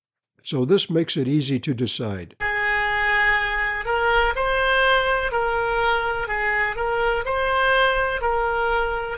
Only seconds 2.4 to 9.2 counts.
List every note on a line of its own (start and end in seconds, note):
2.40 3.85 G#4
3.85 4.34 A#4
4.35 5.31 C5
5.31 6.27 A#4
6.27 6.75 G#4
6.75 7.24 A#4
7.25 8.21 C5
8.21 9.17 A#4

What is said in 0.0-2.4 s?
So, this makes it easy to decide.